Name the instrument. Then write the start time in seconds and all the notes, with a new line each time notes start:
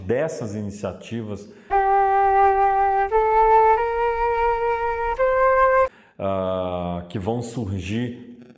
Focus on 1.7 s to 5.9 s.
flute
1.70 G4
3.10 A4
3.76 A#4
5.18 C5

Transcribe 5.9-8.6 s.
uh, que vão surgir